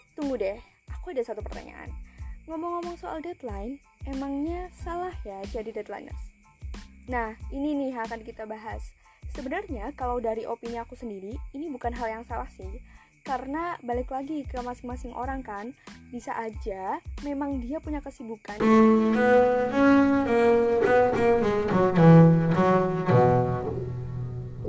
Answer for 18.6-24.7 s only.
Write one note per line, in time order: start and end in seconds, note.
18.60 19.14 A3
19.14 19.71 B3
19.71 20.26 C#4
20.26 20.82 A#3
20.84 21.13 B3
21.15 21.41 A#3
21.41 21.70 G#3
21.71 21.96 F#3
21.96 22.53 E3
22.54 23.10 F#3
23.10 23.66 B2